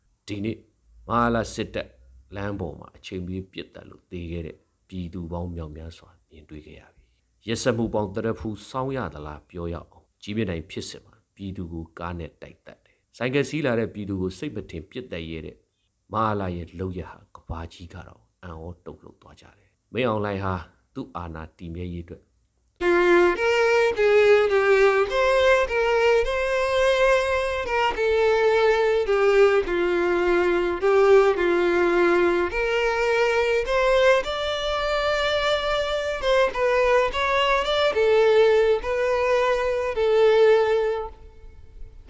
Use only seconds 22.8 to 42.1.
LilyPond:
\new Staff \with { instrumentName = "violin" } { \time 4/4 \tempo 4 = 105 f'4 ais'4 gis'4 g'4 | c''4 ais'4 c''2~ | c''8 ais'8 a'2 g'4 | f'2 g'4 f'4~ |
f'4 ais'2 c''4 | d''2.~ d''8 c''8 | b'4 cis''4 d''8 a'4. | b'2 a'2 | }